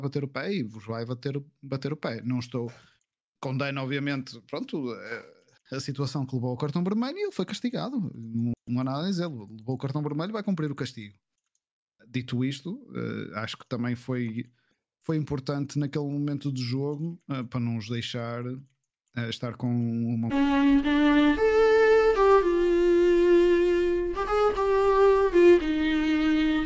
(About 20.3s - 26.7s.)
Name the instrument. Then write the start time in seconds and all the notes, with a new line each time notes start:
viola
20.30 C#4
20.84 D4
21.37 A4
22.15 G4
22.41 F4
24.15 G4
24.27 G#4
24.56 G4
25.32 F4
25.60 D#4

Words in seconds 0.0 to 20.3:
bater o pé e vos vai bater, bater o pé. Não estou condeno, obviamente, pronto, eh, a situação que levou ao cartão vermelho e ele foi castigado. Não, não há nada a dizer. Levou o cartão vermelho vai cumprir o castigo. Dito isto, eh, acho que também foi foi importante naquele momento do jogo uh, para não os deixar uh, estar com uma